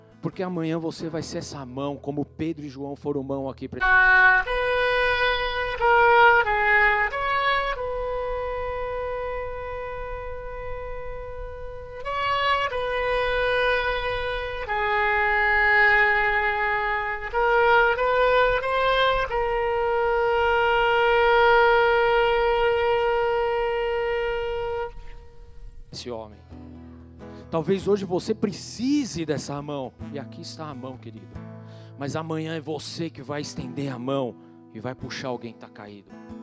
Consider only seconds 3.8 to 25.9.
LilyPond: \new Staff \with { instrumentName = "oboe" } { \time 4/4 \tempo 4 = 91 fis'4 b'2 ais'4 | gis'4 cis''4 b'2~ | b'1~ | b'8 cis''4 b'2~ b'8~ |
b'8 gis'2.~ gis'8~ | gis'8 ais'4 b'4 c''4 ais'8~ | ais'1~ | ais'1 | }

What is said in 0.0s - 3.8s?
Porque amanhã você vai ser essa mão, como Pedro e João foram mão aqui para